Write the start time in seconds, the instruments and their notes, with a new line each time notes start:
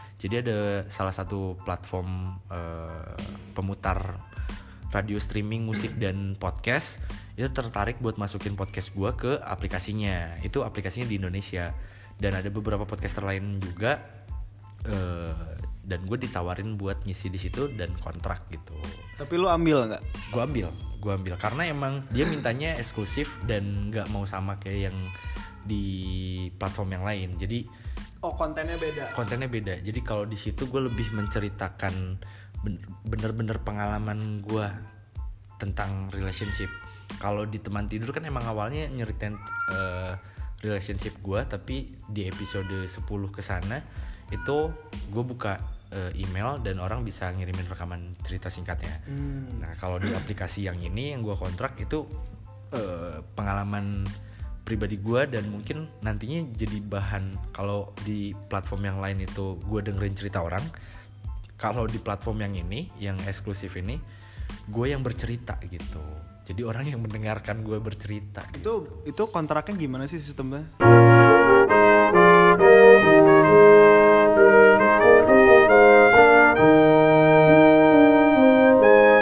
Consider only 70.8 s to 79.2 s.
70.80 tuba A#2, trombone C#4, horn F4, trumpet A#4
71.26 tuba A#3
71.46 horn G4
71.68 tuba G#3, trombone D#4, horn G#4, trumpet C5
72.12 tuba F3, trombone F4, trumpet D5
72.58 tuba G3, trombone A#3, horn A#4, trumpet D#5
73.01 tuba D#3, trombone D#4, horn G4
73.25 trumpet C#5
73.43 tuba G#3, horn G#4, trumpet C5
74.35 tuba G3, trumpet A#4, horn A#4
74.78 tuba G#3, horn G#4, trumpet C5
74.99 tuba A#3, trumpet D5
75.25 tuba C4, horn G4, trumpet D#5
75.47 tuba A#3
75.67 tuba G#3, horn C5, trumpet F5
76.13 tuba A#3, trombone D4, horn A#4
76.55 tuba D#3, trombone D#4, trumpet G5
77.47 tuba D#4
77.91 tuba D4
78.35 tuba C4, horn C5
78.79 tuba G#3, trumpet G#5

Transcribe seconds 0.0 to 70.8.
jadi ada salah satu platform eh, pemutar radio streaming musik dan podcast itu tertarik buat masukin podcast gua ke aplikasinya. Itu aplikasinya di Indonesia dan ada beberapa podcaster lain juga eh, dan gue ditawarin buat ngisi di situ dan kontrak gitu. Tapi lu ambil nggak? Gue ambil, gue ambil karena emang dia mintanya eksklusif dan nggak mau sama kayak yang di platform yang lain. Jadi Oh kontennya beda. kontennya beda. Jadi kalau di situ gue lebih menceritakan bener-bener pengalaman gue tentang relationship. Kalau di teman tidur kan emang awalnya nyeritain eh, relationship gue, tapi di episode 10 ke sana itu gue buka eh, email dan orang bisa ngirimin rekaman cerita singkatnya. Hmm. Nah kalau di aplikasi yang ini yang gue kontrak itu eh, pengalaman pribadi gue dan mungkin nantinya jadi bahan kalau di platform yang lain itu gue dengerin cerita orang. Kalau di platform yang ini yang eksklusif ini gue yang bercerita gitu. Jadi orang yang mendengarkan gue bercerita. Gitu. Itu itu kontraknya gimana sih sistemnya?